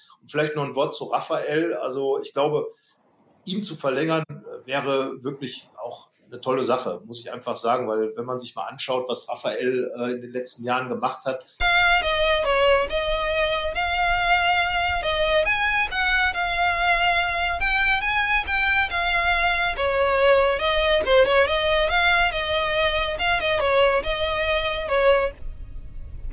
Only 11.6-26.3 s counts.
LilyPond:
\new Staff \with { instrumentName = "violin" } { \time 4/4 \tempo 4 = 140 f''4 dis''4 cis''4 dis''4~ | dis''4 f''2. | dis''4 gis''4 fis''4 f''4~ | f''2 g''4 gis''4 |
g''4 f''2 cis''4~ | cis''4 dis''4 c''8 cis''8 dis''4 | f''4 dis''2 f''8 dis''8 | cis''4 dis''2 cis''4 | }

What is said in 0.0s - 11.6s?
Und vielleicht noch ein Wort zu Raphael. Also ich glaube, ihn zu verlängern wäre wirklich auch eine tolle Sache, muss ich einfach sagen, weil wenn man sich mal anschaut, was Raphael äh, in den letzten Jahren gemacht hat